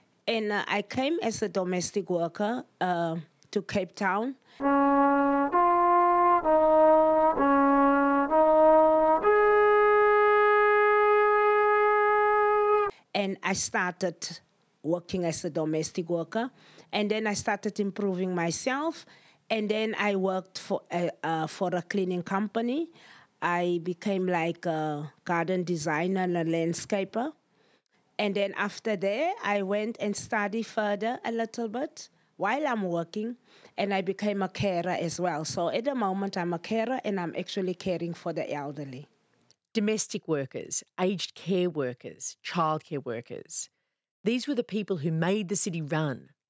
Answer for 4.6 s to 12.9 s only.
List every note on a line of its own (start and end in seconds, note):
4.60 5.51 C#4
5.51 6.43 F4
6.43 7.35 D#4
7.38 8.29 C#4
8.29 9.21 D#4
9.23 12.90 G#4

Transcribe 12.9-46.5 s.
and I started working as a domestic worker. And then I started improving myself. And then I worked for a, uh, for a cleaning company. I became like a garden designer and a landscaper. And then after that, I went and studied further a little bit while I'm working, and I became a carer as well. So at the moment, I'm a carer and I'm actually caring for the elderly. Domestic workers, aged care workers, childcare workers. These were the people who made the city run,